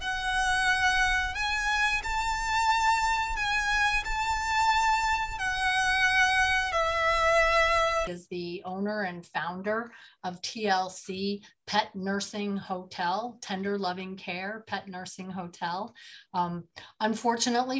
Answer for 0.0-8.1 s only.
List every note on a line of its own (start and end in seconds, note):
0.00 1.34 F#5
1.34 2.02 G#5
2.03 3.36 A5
3.36 4.03 G#5
4.04 5.38 A5
5.38 6.72 F#5
6.72 8.07 E5